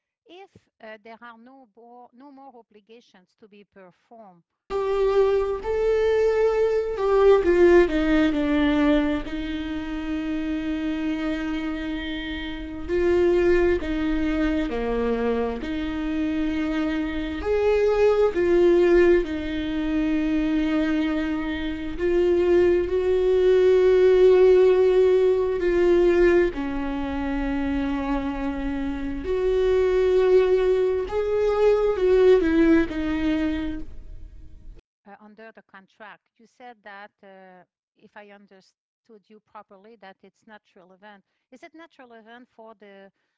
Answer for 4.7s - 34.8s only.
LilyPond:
\new Staff \with { instrumentName = "viola" } { \time 4/4 \tempo 4 = 66 g'4 a'4. g'8 f'8 dis'8 | d'4 dis'2.~ | dis'4 f'4 dis'4 ais4 | dis'2 gis'4 f'4 |
dis'2. f'4 | fis'2. f'4 | cis'2. fis'4~ | fis'4 gis'4 fis'8 e'8 dis'4 | }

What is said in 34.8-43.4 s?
uh, under the contract. You said that, uh, if I understood you properly, that it's natural event. Is it natural event for the